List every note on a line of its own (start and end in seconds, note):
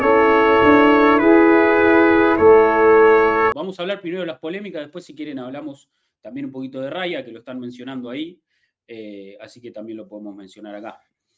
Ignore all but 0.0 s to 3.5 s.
0.00 0.59 C#4
0.00 3.52 E4
0.00 1.20 A4
0.00 1.18 C#5
0.63 1.21 D4
1.18 2.38 E4
1.18 2.38 G#4
1.18 2.36 B4
2.37 3.52 A3
2.37 3.52 A4
2.37 3.52 C#5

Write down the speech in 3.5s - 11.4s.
Vamos a hablar primero de las polémicas, después si quieren hablamos también un poquito de Raya, que lo están mencionando ahí. Eh, así que también lo podemos mencionar acá.